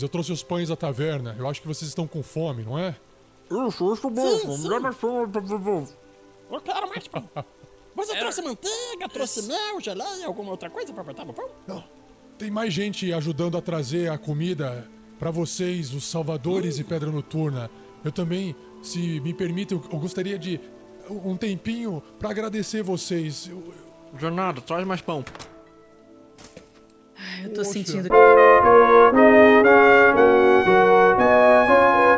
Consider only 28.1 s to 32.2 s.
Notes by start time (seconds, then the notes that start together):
28.10 A3 F4 C5 F5
28.36 D#5
28.63 A#3 A#4 C#5
29.11 C4 D#4 G#4 D#5
29.61 C#4 F5
30.13 A#3 F#4 F#5
30.65 F#3 F#4 A#4
31.17 B3 D#5 G#5
31.66 C#4 F4 C#5
31.93 B4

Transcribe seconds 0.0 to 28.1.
eu trouxe os pães da taverna. Eu acho que vocês estão com fome, não é? Isso, isso mesmo. Me dá mais fome, por favor. Eu quero mais pão. Você trouxe manteiga, trouxe mel, geleia, alguma outra coisa pra botar no pão? Tem mais gente ajudando a trazer a comida pra vocês, os salvadores e Pedra Noturna. Eu também, se me permitem, eu eu gostaria de um tempinho pra agradecer vocês. Eu- Jornada, traz mais pão. Eu tô Poxa. sentindo